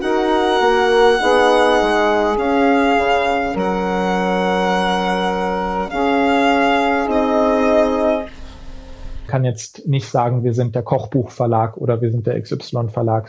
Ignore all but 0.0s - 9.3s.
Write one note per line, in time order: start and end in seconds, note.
0.00 0.60 D#4
0.00 1.18 F#4
0.00 1.18 A#4
0.00 2.36 F#5
0.60 1.19 A#3
1.18 1.80 B3
1.18 2.36 D#4
1.18 3.53 G#4
1.81 2.37 G#3
2.36 7.04 C#4
2.36 2.95 C#4
2.36 3.56 F5
2.97 3.54 C#3
3.53 5.90 F#3
3.53 5.88 A#4
3.53 5.89 F#5
5.89 7.07 C#4
5.89 8.26 G#4
5.89 7.07 F5
7.04 8.25 C4
7.04 8.22 D#4
7.11 8.28 D#5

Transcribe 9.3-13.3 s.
kann jetzt nicht sagen, wir sind der Kochbuchverlag oder wir sind der XY-Verlag,